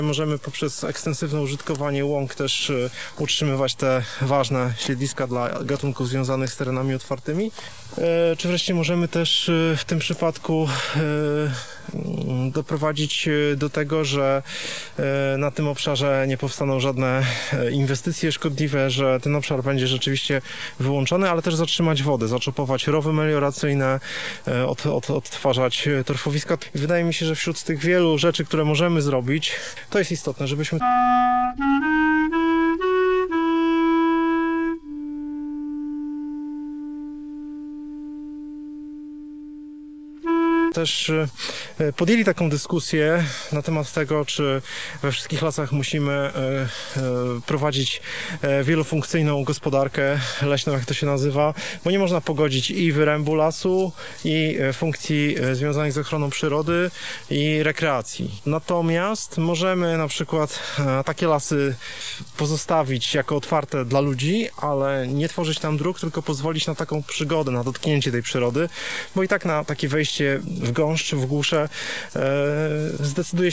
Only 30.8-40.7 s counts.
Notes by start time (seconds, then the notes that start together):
30.80 B3
31.58 C#4
31.79 D#4
32.29 E4
32.77 F#4
33.28 E4
34.76 D4
40.23 E4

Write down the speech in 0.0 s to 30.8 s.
możemy poprzez ekstensywne użytkowanie łąk też utrzymywać te ważne siedliska dla gatunków związanych z terenami otwartymi. Czy wreszcie możemy też w tym przypadku doprowadzić do tego, że na tym obszarze nie powstaną żadne inwestycje szkodliwe, że ten obszar będzie rzeczywiście wyłączony, ale też zatrzymać wodę, zaczopować rowy melioracyjne, e, od, od, odtwarzać e, torfowiska. Wydaje mi się, że wśród tych wielu rzeczy, które możemy zrobić, to jest istotne, żebyśmy